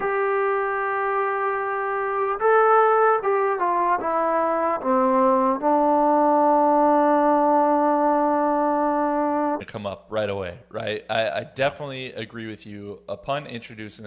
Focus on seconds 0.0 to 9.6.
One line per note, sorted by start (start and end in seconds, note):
0.00 2.39 G4
2.39 3.19 A4
3.23 3.59 G4
3.59 3.99 F4
4.00 4.80 E4
4.80 5.60 C4
5.60 9.60 D4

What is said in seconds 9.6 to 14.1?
to come up right away, right? I, I definitely agree with you. Upon introducing